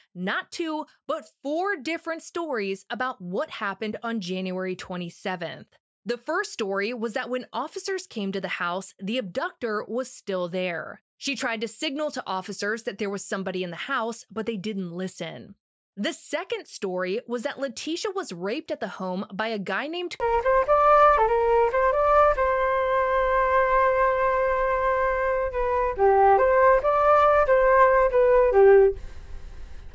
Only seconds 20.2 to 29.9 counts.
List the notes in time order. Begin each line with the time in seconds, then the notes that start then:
20.20 A#4
20.44 C5
20.67 D5
21.17 A4
21.27 A#4
21.72 C5
21.92 D5
22.36 C5
25.52 B4
25.97 G4
26.38 C5
26.82 D5
27.46 C5
28.10 B4
28.52 G4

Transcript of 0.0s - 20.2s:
not two, but four different stories about what happened on January 27th. The first story was that when officers came to the house, the abductor was still there. She tried to signal to officers that there was somebody in the house, but they didn't listen. The second story was that Letecia was raped at the home by a guy named